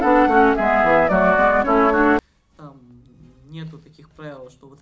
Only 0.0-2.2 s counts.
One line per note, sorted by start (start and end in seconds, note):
0.00 0.27 B3
0.00 0.29 D4
0.00 0.27 A4
0.00 0.55 F#5
0.27 0.54 A3
0.27 0.56 C#4
0.27 0.56 F#4
0.55 0.83 G#3
0.55 1.08 B3
0.55 1.10 G#4
0.55 1.08 E5
0.83 1.09 E3
1.08 1.36 F#3
1.08 1.36 A3
1.08 1.65 F#4
1.08 1.62 D5
1.37 1.64 G#3
1.37 1.63 B3
1.63 2.19 A3
1.63 1.90 C#4
1.63 1.92 E4
1.63 2.18 C#5
1.92 2.19 D4
1.92 2.19 F#4